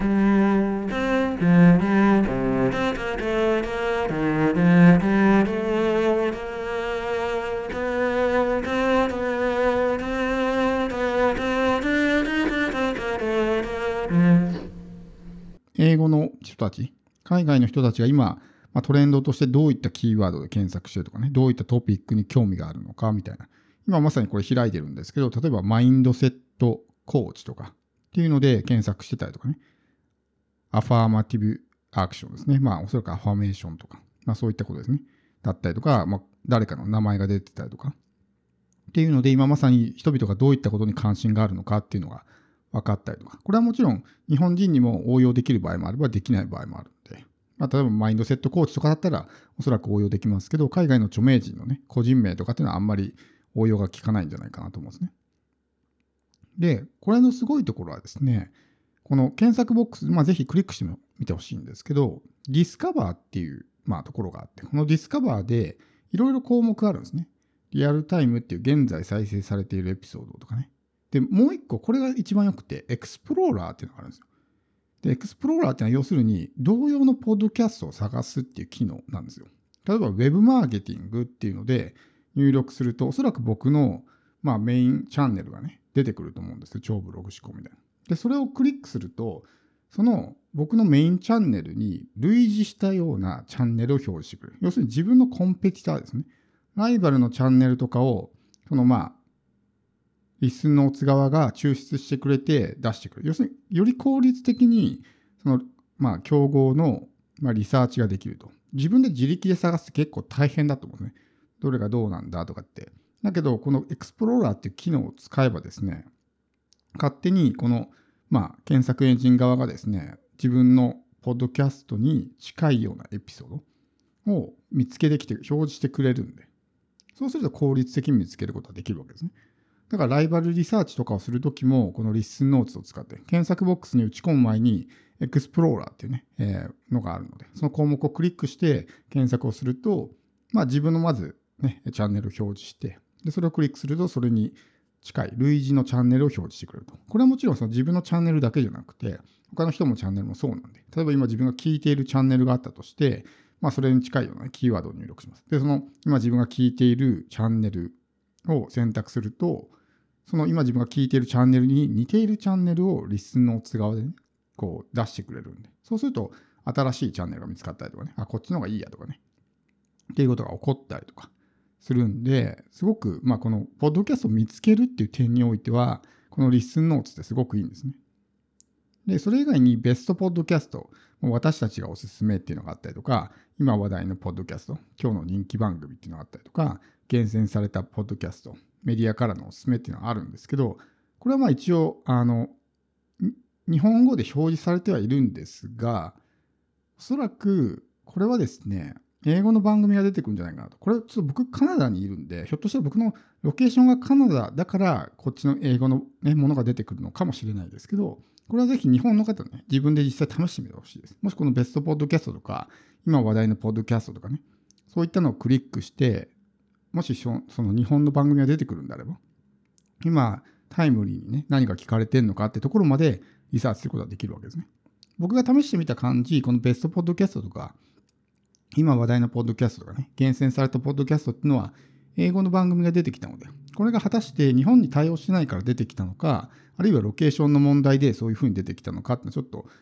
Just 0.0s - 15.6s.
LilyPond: \new Staff \with { instrumentName = "cello" } { \time 4/4 \tempo 4 = 132 g2 c'4 f4 | g4 c4 c'8 ais8 a4 | ais4 dis4 f4 g4 | a2 ais2~ |
ais4 b2 c'4 | b2 c'2 | b4 c'4 d'4 dis'8 d'8 | c'8 ais8 a4 ais4 f4 | }